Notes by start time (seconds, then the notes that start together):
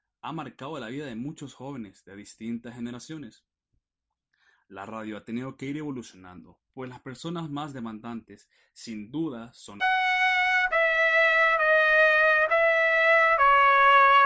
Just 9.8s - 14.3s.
9.80 F#5
10.71 E5
11.58 D#5
12.49 E5
13.37 C#5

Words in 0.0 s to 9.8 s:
ha marcado la vida de muchos jóvenes de distintas generaciones. La radio ha tenido que ir evolucionando, pues las personas más demandantes, sin duda, son